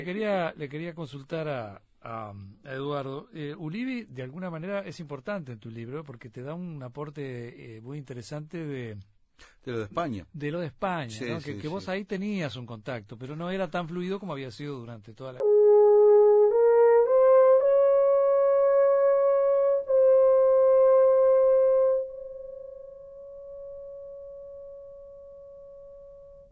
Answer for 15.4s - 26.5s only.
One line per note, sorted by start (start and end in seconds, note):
15.40 16.51 G#4
16.51 17.06 A#4
17.06 17.60 C5
17.60 19.82 C#5
19.86 22.08 C5
22.08 26.52 C#5